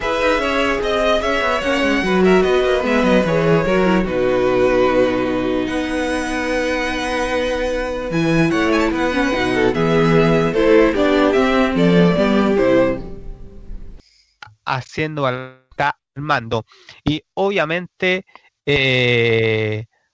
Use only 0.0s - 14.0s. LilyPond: <<
  \new Staff \with { instrumentName = "violin" } { \time 4/4 \tempo 4 = 148 e''2 dis''4 e''4 | fis''4. e''8 dis''4 e''8 dis''8 | cis''2 b'2~ | b'2 fis''2~ |
fis''1 | gis''4 fis''8 gis''16 a''16 fis''2 | e''2 c''4 d''4 | e''4 d''2 c''4 | }
  \new Staff \with { instrumentName = "violin" } { \time 4/4 b'4 cis''4 dis''4 cis''4~ | cis''4 b'8 ais'8 b'2~ | b'4 ais'4 fis'2~ | fis'2 b'2~ |
b'1~ | b'4 cis''4 b'4. a'8 | gis'2 a'4 g'4~ | g'4 a'4 g'2 | }
  \new Staff \with { instrumentName = "viola" } { \time 4/4 gis'1 | cis'4 fis'2 b4 | gis'4 fis'8 e'8 dis'2~ | dis'1~ |
dis'1 | e'2~ e'8 cis'8 dis'4 | b2 e'4 d'4 | c'4. b16 a16 b4 e'4 | }
  \new Staff \with { instrumentName = "cello" } { \time 4/4 e'8 dis'8 cis'4 c'4 cis'8 b8 | ais8 gis8 fis4 b8 ais8 gis8 fis8 | e4 fis4 b,2~ | b,2 b2~ |
b1 | e4 a4 b4 b,4 | e2 a4 b4 | c'4 f4 g4 c4 | }
>>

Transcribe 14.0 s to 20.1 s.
haciendo al mando. Y obviamente eh,